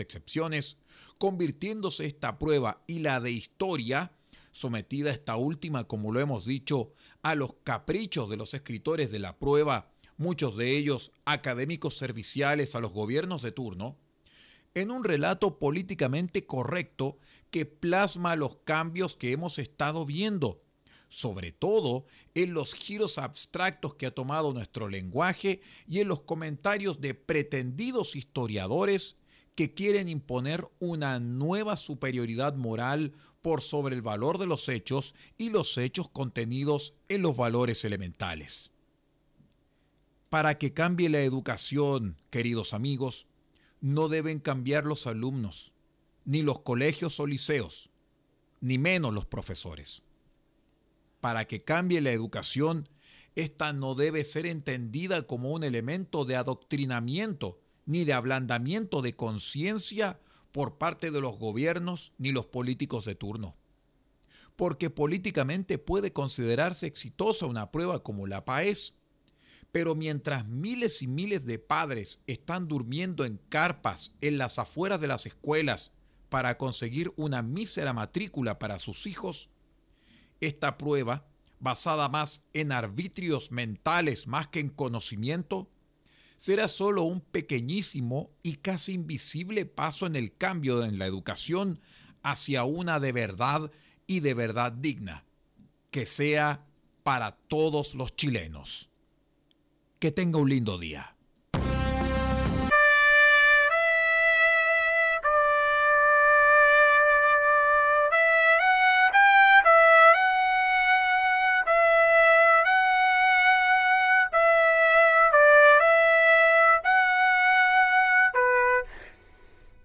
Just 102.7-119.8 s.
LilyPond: \new Staff \with { instrumentName = "trumpet" } { \time 4/4 \tempo 4 = 119 d''2 e''2~ | e''4 d''2.~ | d''2~ d''8. e''4 fis''16~ | fis''8. g''4 e''4 fis''4~ fis''16~ |
fis''4.~ fis''16 e''2 fis''16~ | fis''2. e''4~ | e''4 d''4 e''2 | fis''2. b'4 | }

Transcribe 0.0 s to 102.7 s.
excepciones, convirtiéndose esta prueba y la de historia, sometida esta última, como lo hemos dicho, a los caprichos de los escritores de la prueba, muchos de ellos académicos serviciales a los gobiernos de turno, en un relato políticamente correcto que plasma los cambios que hemos estado viendo sobre todo en los giros abstractos que ha tomado nuestro lenguaje y en los comentarios de pretendidos historiadores que quieren imponer una nueva superioridad moral por sobre el valor de los hechos y los hechos contenidos en los valores elementales. Para que cambie la educación, queridos amigos, no deben cambiar los alumnos, ni los colegios o liceos, ni menos los profesores para que cambie la educación, esta no debe ser entendida como un elemento de adoctrinamiento ni de ablandamiento de conciencia por parte de los gobiernos ni los políticos de turno. Porque políticamente puede considerarse exitosa una prueba como la PAES, Pero mientras miles y miles de padres están durmiendo en carpas en las afueras de las escuelas para conseguir una mísera matrícula para sus hijos, esta prueba, basada más en arbitrios mentales más que en conocimiento, será solo un pequeñísimo y casi invisible paso en el cambio en la educación hacia una de verdad y de verdad digna, que sea para todos los chilenos. Que tenga un lindo día.